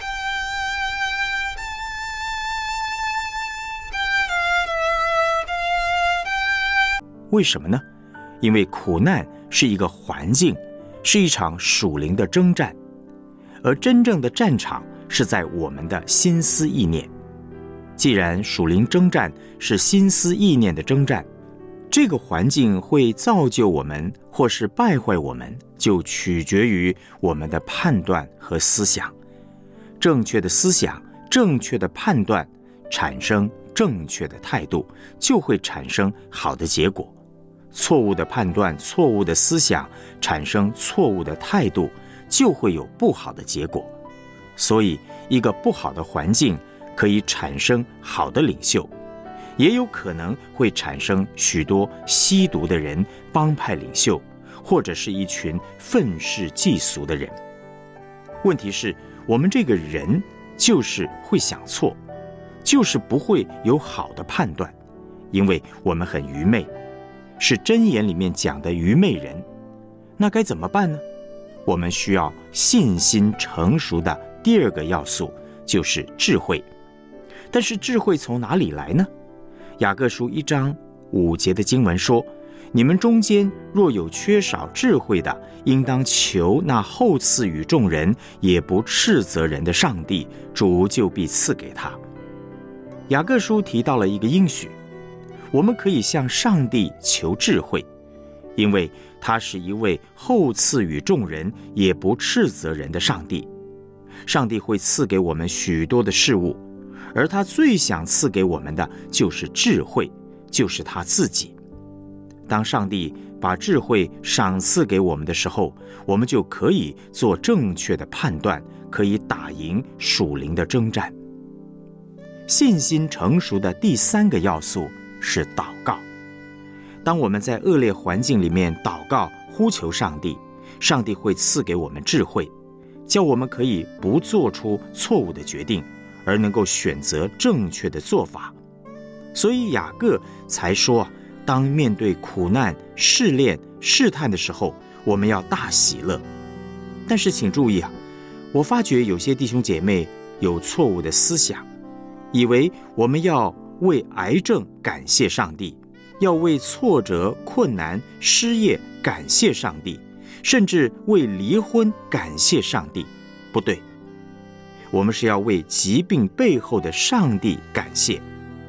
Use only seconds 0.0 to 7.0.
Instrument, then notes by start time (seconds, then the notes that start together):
violin
0.00 G5
1.57 A5
3.92 G5
4.28 F5
4.66 E5
5.47 F5
6.25 G5